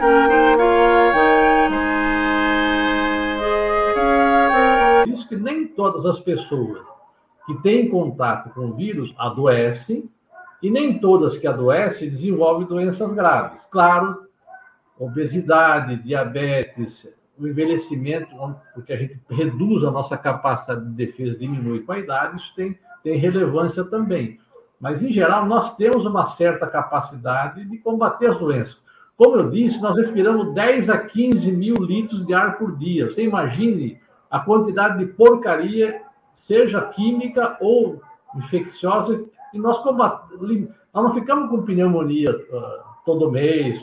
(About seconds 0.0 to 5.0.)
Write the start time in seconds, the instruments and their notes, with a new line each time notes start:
0.00 bassoon A#3, clarinet C#4, oboe A#4, flute G5
0.28 clarinet D#4, oboe C5
0.57 clarinet F4, oboe C#5, flute F5
1.12 bassoon D#3, clarinet D#4, flute G5
1.68 bassoon G#3, oboe C5, flute G#5
3.38 clarinet G#4, flute D#5
3.94 bassoon C#4, oboe C#5, flute F5
4.48 bassoon C4, clarinet A#4, flute G5
4.78 bassoon A#3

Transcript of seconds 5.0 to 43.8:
isso que nem todas as pessoas que têm contato com o vírus adoecem, e nem todas que adoecem desenvolvem doenças graves. Claro, obesidade, diabetes, o envelhecimento, porque a gente reduz a nossa capacidade de defesa, diminui com a idade, isso tem tem relevância também. Mas, em geral, nós temos uma certa capacidade de combater as doenças. Como eu disse, nós respiramos 10 a 15 mil litros de ar por dia. Você imagine a quantidade de porcaria, seja química ou infecciosa, e nós combatemos. Nós não ficamos com pneumonia uh, todo mês,